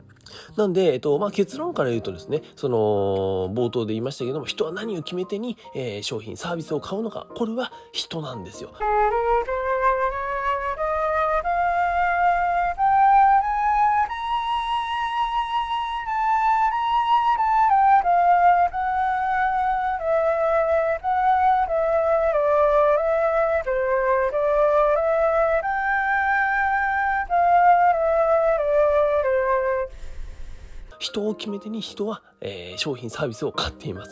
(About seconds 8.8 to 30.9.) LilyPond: \new Staff \with { instrumentName = "flute" } { \time 4/4 \tempo 4 = 91 gis'8 ais'8 c''4 cis''4 dis''4 | f''2 g''4 gis''4 | ais''2. a''4 | ais''4 a''8 g''8 f''4 fis''4~ |
fis''4 e''4. fis''4 e''8~ | e''8 d''4 e''4 c''4 d''8~ | d''8 e''4 g''2~ g''8 | f''4 e''4 d''4 c''4 | }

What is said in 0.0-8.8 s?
なんで、えっと、まあ、結論から言うとですね、その、冒頭で言いましたけども、人は何を決め手に、えー、商品、サービスを買うのか、これは人なんですよ。